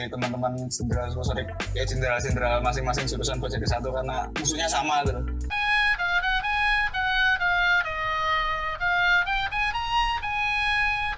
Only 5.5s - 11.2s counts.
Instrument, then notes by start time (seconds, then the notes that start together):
oboe
5.50 G#5
5.98 F5
6.22 F#5
6.42 G#5
6.93 F#5
7.39 F5
7.84 D#5
8.79 F5
9.25 G5
9.51 G#5
9.73 A#5
10.22 G#5